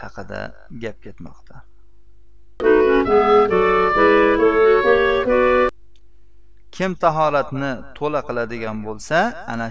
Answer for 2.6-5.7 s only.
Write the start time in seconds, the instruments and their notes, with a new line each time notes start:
2.60 tuba A3, clarinet D#4 F#4, oboe B4
2.84 clarinet C#4
3.04 tuba G#3, clarinet B3 G#4, oboe E5
3.47 tuba F#3, clarinet F#4 A4, oboe D5
3.93 tuba G#3, clarinet E4 B4
4.38 tuba A3, clarinet A4, oboe C#5
4.61 clarinet F#4
4.82 tuba A#3, clarinet G4 C#5
5.24 tuba B3, clarinet F#4 B4, oboe D5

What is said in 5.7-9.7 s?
kim tahoratni to'la qiladigan bo'lsa ana